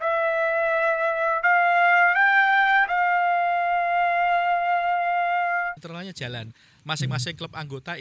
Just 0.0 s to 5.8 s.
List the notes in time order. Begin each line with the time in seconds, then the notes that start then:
0.00 E5
1.43 F5
2.15 G5
2.88 F5